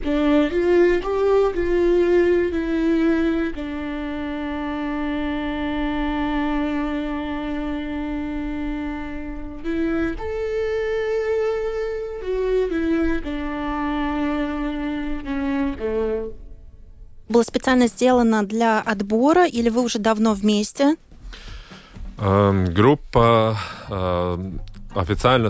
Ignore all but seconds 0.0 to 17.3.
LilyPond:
\new Staff \with { instrumentName = "viola" } { \time 4/4 \tempo 4 = 118 d'4 f'4 g'4 f'4~ | f'4 e'2 d'4~ | d'1~ | d'1~ |
d'2. e'4 | a'1 | fis'4 e'4 d'2~ | d'2 cis'4 a4 | }